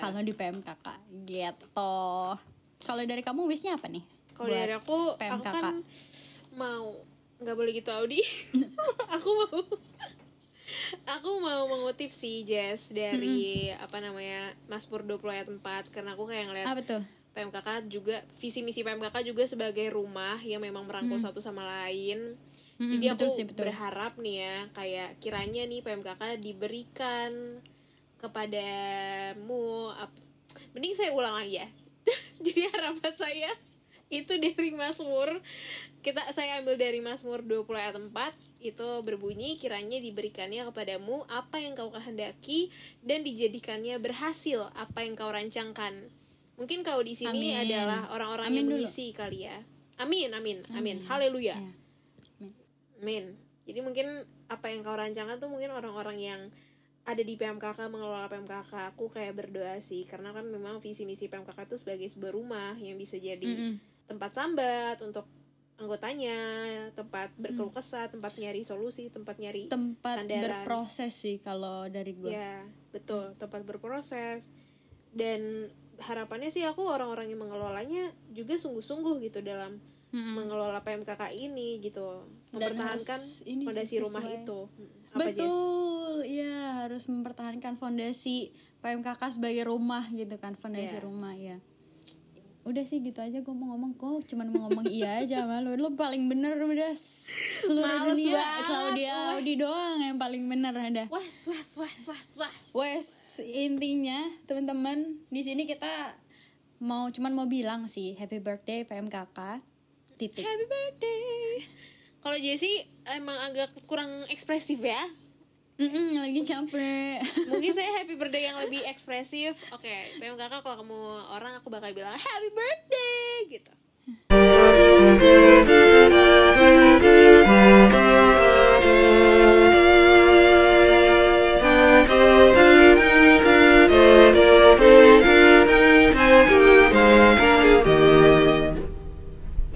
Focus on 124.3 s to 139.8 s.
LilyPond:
<<
  \new Staff \with { instrumentName = "violin" } { \time 4/4 \tempo 4 = 133 d''2 c''4 f''4 | g''2 f''2 | e''2 f''2~ | f''1~ |
f''16 g''4 dis''4 f''4 g''8.~ | g''16 f''4 dis''4 d''4 c''8.~ | c''16 f''4 g''4 gis''4 g''8. | f''2 dis''2 | }
  \new Staff \with { instrumentName = "violin" } { \time 4/4 ais'2 c''8 b'8 a'4 | d''4 c''8 b'8 a'4 b'4 | c''1 | d''1~ |
d''4~ d''16 c''4. ais'4~ ais'16~ | ais'4~ ais'16 c''4 ais'4 a'8.~ | a'16 ais'2 c''8. g'4 | c''4 ais'8 gis'8 g'2 | }
  \new Staff \with { instrumentName = "viola" } { \time 4/4 g'4 f'4 e'4 f'4~ | f'4 e'4 f'4 g'4~ | g'2 f'2~ | f'1~ |
f'16 d'4 g'4 f'4 dis'8.~ | dis'16 f'2. dis'8.~ | dis'16 f'4 dis'2~ dis'8.~ | dis'4 d'4 ais2 | }
  \new Staff \with { instrumentName = "cello" } { \time 4/4 g8 a8 ais8 g8 a4 d'8 c'8 | ais4 c'4 d'4 g4 | c'4 ais4 a2 | ais1~ |
ais16 b4 c'4 d'4 dis'8.~ | dis'16 d'4 a4 ais4 c'8.~ | c'16 d'4 dis'4 c'8. ais4 | gis4 ais4 dis2 | }
>>